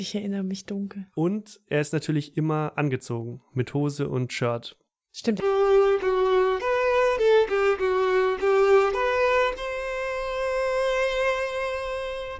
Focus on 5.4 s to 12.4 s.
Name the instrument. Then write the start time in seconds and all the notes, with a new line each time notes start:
violin
5.40 G4
6.01 F#4
6.60 B4
7.18 A4
7.48 G4
7.78 F#4
8.40 G4
8.93 B4
9.57 C5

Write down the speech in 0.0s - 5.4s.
ich erinnere mich dunkel. Und er ist natürlich immer angezogen mit Hose und Shirt. Stimmt,